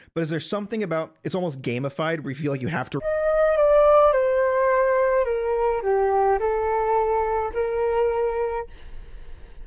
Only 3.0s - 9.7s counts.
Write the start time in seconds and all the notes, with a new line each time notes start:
3.00 D#5
3.57 D5
4.12 C5
5.25 A#4
5.82 G4
6.39 A4
7.53 A#4